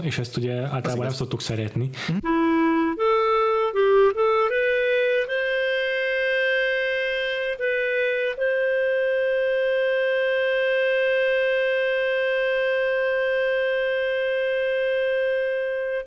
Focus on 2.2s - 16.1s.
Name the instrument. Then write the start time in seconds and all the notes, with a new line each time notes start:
clarinet
2.23 E4
2.97 A4
3.73 G4
4.14 A4
4.50 B4
5.27 C5
7.58 B4
8.36 C5